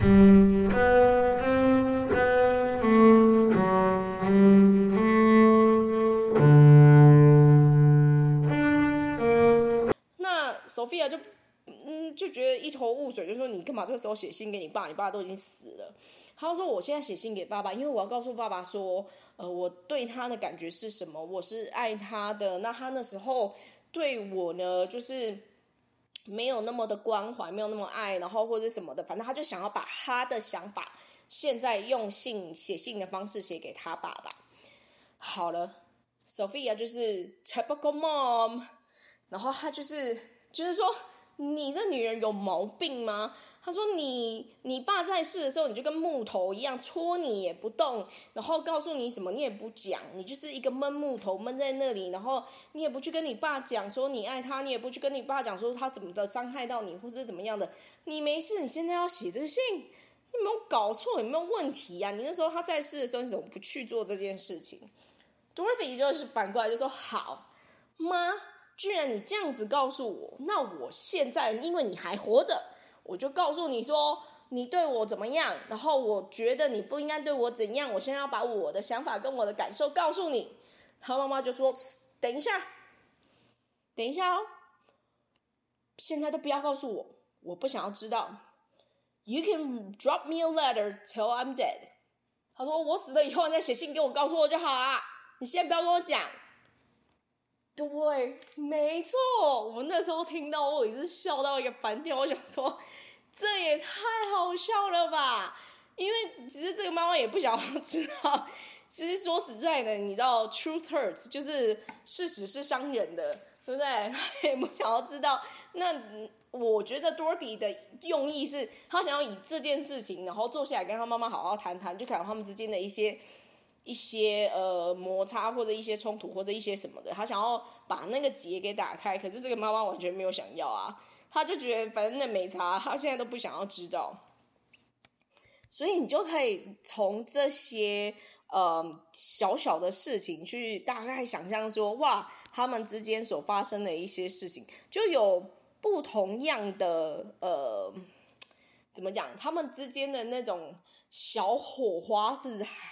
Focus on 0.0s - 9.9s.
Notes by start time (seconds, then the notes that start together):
0.00 G3
0.72 B3
1.39 C4
2.13 B3
2.82 A3
3.55 F#3
4.25 G3
4.95 A3
6.39 D3
8.49 D4
9.18 A#3